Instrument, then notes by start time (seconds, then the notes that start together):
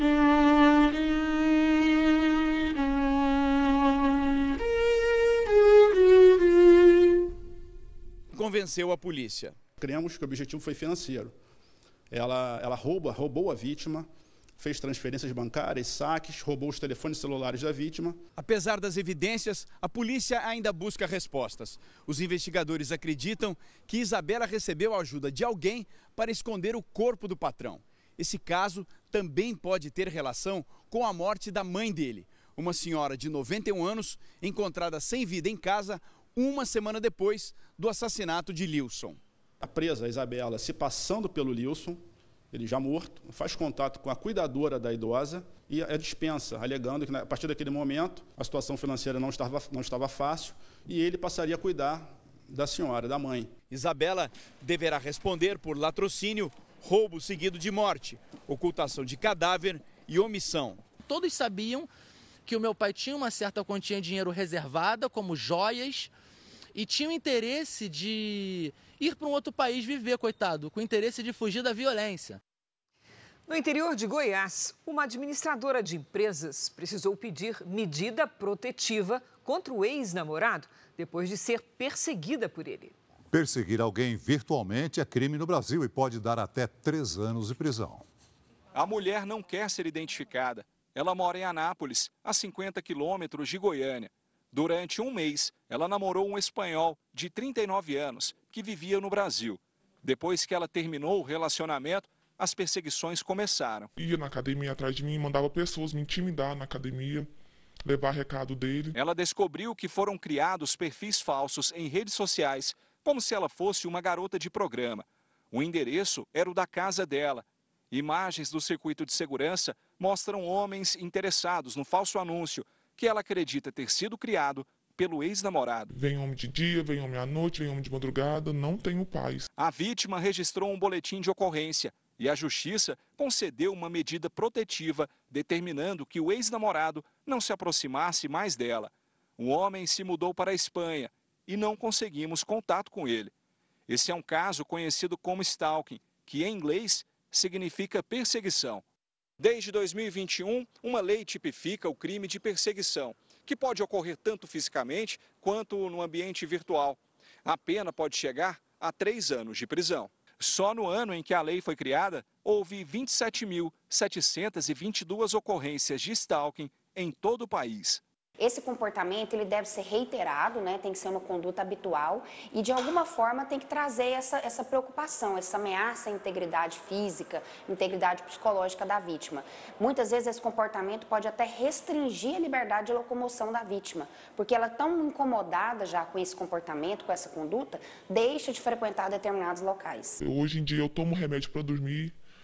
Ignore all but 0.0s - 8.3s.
viola
0.00 D4
0.92 D#4
2.75 C#4
4.59 A#4
5.46 G#4
5.93 F#4
6.38 F4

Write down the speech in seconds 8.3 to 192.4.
convenceu a polícia. Cremos que o objetivo foi financeiro. Ela, ela rouba, roubou a vítima, fez transferências bancárias, saques, roubou os telefones celulares da vítima. Apesar das evidências, a polícia ainda busca respostas. Os investigadores acreditam que Isabela recebeu a ajuda de alguém para esconder o corpo do patrão. Esse caso também pode ter relação com a morte da mãe dele, uma senhora de 91 anos encontrada sem vida em casa uma semana depois do assassinato de Lilson. A presa, Isabela, se passando pelo Lilson, ele já morto, faz contato com a cuidadora da idosa e a dispensa, alegando que a partir daquele momento a situação financeira não estava, não estava fácil e ele passaria a cuidar da senhora, da mãe. Isabela deverá responder por latrocínio, roubo seguido de morte, ocultação de cadáver e omissão. Todos sabiam que o meu pai tinha uma certa quantia de dinheiro reservada, como joias, e tinha o interesse de ir para um outro país viver, coitado, com o interesse de fugir da violência. No interior de Goiás, uma administradora de empresas precisou pedir medida protetiva contra o ex-namorado depois de ser perseguida por ele. Perseguir alguém virtualmente é crime no Brasil e pode dar até três anos de prisão. A mulher não quer ser identificada. Ela mora em Anápolis, a 50 quilômetros de Goiânia. Durante um mês, ela namorou um espanhol de 39 anos que vivia no Brasil. Depois que ela terminou o relacionamento, as perseguições começaram. Ia na academia atrás de mim, mandava pessoas me intimidar na academia, levar recado dele. Ela descobriu que foram criados perfis falsos em redes sociais, como se ela fosse uma garota de programa. O endereço era o da casa dela. Imagens do circuito de segurança mostram homens interessados no falso anúncio, que ela acredita ter sido criado pelo ex-namorado. Vem homem de dia, vem homem à noite, vem homem de madrugada, não tenho paz. A vítima registrou um boletim de ocorrência e a justiça concedeu uma medida protetiva determinando que o ex-namorado não se aproximasse mais dela. O homem se mudou para a Espanha e não conseguimos contato com ele. Esse é um caso conhecido como stalking, que em inglês significa perseguição. Desde 2021, uma lei tipifica o crime de perseguição, que pode ocorrer tanto fisicamente quanto no ambiente virtual. A pena pode chegar a três anos de prisão. Só no ano em que a lei foi criada, houve 27.722 ocorrências de stalking em todo o país. Esse comportamento ele deve ser reiterado, né? tem que ser uma conduta habitual e de alguma forma tem que trazer essa, essa preocupação, essa ameaça à integridade física, integridade psicológica da vítima. Muitas vezes esse comportamento pode até restringir a liberdade de locomoção da vítima, porque ela tão incomodada já com esse comportamento, com essa conduta, deixa de frequentar determinados locais. Hoje em dia eu tomo remédio para dormir,